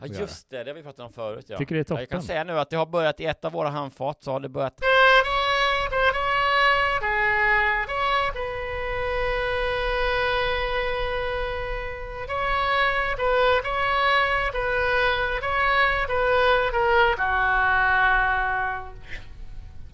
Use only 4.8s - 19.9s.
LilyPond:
\new Staff \with { instrumentName = "oboe" } { \time 4/4 \tempo 4 = 136 c''4 cis''4. c''8 cis''4~ | cis''4 gis'2 cis''4 | b'1~ | b'1~ |
b'4 cis''2 b'4 | cis''2 b'2 | cis''4. b'4. ais'4 | fis'1 | }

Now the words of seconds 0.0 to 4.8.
Ja just det, det har vi pratat om förut ja. Tycker det är Ja, Jag kan toppen. säga nu att det har börjat i ett av våra handfat så har det börjat